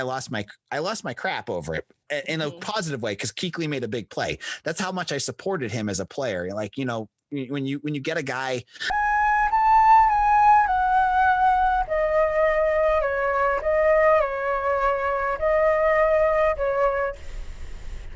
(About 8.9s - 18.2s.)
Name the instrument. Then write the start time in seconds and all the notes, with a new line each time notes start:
flute
8.90 G#5
9.50 A5
10.09 G#5
10.66 F#5
11.87 D#5
13.01 C#5
13.62 D#5
14.20 C#5
15.38 D#5
16.56 C#5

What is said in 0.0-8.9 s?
lost my I lost my crap over it in a mm-hmm. positive way because Kuechly made a big play. That's how much I supported him as a player. Like you know, when you when you get a guy